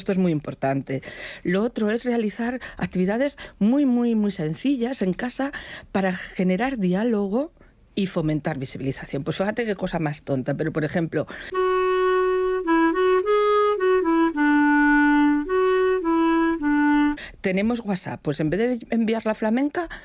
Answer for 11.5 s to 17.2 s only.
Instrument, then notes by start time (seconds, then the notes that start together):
clarinet
11.52 F#4
12.64 E4
12.93 F#4
13.22 G#4
13.77 F#4
14.02 E4
14.34 D4
15.45 F#4
16.01 E4
16.58 D4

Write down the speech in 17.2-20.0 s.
tenemos WhatsApp, pues en vez de enviar la flamenca,